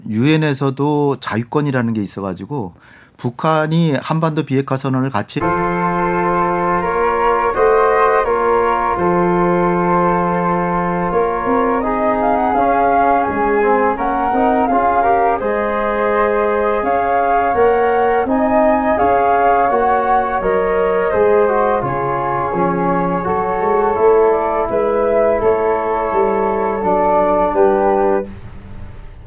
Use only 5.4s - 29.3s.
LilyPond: <<
  \new Staff \with { instrumentName = "flute" } { \time 4/4 \tempo 4 = 84 c''2 cis''4 dis''4 | cis''4 c''2. | cis''4 dis''8 f''16 fis''16 f''4 gis''4 | fis''4 f''4 dis''2 |
f''4 fis''4 gis''4 f''4 | fis''4 dis''2 cis''4~ | cis''2~ cis''8 d''8 e''4 | cis''2 d''4 b'4 | }
  \new Staff \with { instrumentName = "flute" } { \time 4/4 a'2 ais'4 c''4 | ais'4 a'2. | ais'4 gis'2. | ais'4 gis'8 ais'8 c''2 |
cis''2 dis''4 cis''4~ | cis''2 c''4 gis'4~ | gis'4 a'2 b'4 | a'2. g'4 | }
  \new Staff \with { instrumentName = "trombone" } { \time 4/4 f'2. fis'4 | f'1~ | f'4 dis'4 cis'4. c'8 | cis'8 dis'8 f'8 g'8 gis'2~ |
gis'4 ais'4 dis'4 gis'4 | fis'4 ais'4 gis'8 fis'8 f'4 | cis'4 fis'4 e'2~ | e'2 d'2 | }
  \new Staff \with { instrumentName = "tuba" } { \time 4/4 f2 ais4 a4 | ais4 f2. | ais8 c'4. cis'4 gis4 | ais8 c'8 cis'4 gis2 |
cis'4 ais4 c'4 cis'4 | ais4 fis4 gis4 cis4 | f4 fis8 gis8 a4 gis4 | a4 g4 fis4 g4 | }
>>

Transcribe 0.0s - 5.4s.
유엔에서도 자유권이라는 게 있어가지고 북한이 한반도 비핵화 선언을 같이